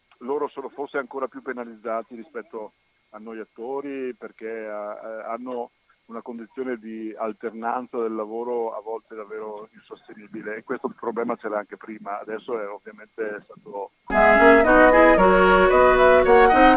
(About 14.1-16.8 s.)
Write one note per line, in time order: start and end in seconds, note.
14.10 14.39 G#3
14.10 14.35 B3
14.10 14.64 G#4
14.10 14.64 E5
14.35 14.64 A#3
14.35 14.61 C#4
14.64 15.16 B3
14.64 14.90 D#4
14.64 14.92 F#4
14.64 15.17 D#5
14.91 15.18 E4
14.91 15.17 G#4
15.16 15.70 F#3
15.16 16.51 F#4
15.16 15.68 A#4
15.16 15.70 C#5
15.68 16.25 B3
15.68 16.22 B4
15.68 15.97 D#5
15.97 16.24 E5
16.24 16.52 A#3
16.24 16.48 C#5
16.24 16.76 F#5
16.48 16.76 C4
16.48 16.76 D#4
16.48 16.75 D#5